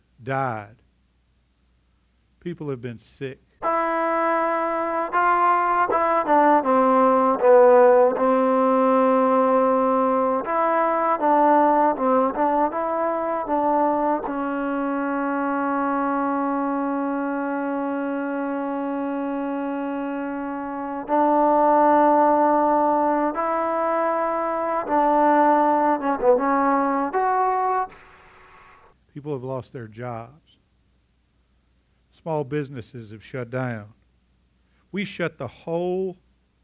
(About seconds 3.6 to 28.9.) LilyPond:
\new Staff \with { instrumentName = "trombone" } { \time 4/4 \tempo 4 = 79 e'2 f'4 e'8 d'8 | c'4 b4 c'2~ | c'4 e'4 d'4 c'8 d'8 | e'4 d'4 cis'2~ |
cis'1~ | cis'2. d'4~ | d'2 e'2 | d'4. cis'16 b16 cis'4 fis'4 | }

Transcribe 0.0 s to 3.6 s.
died. People have been sick.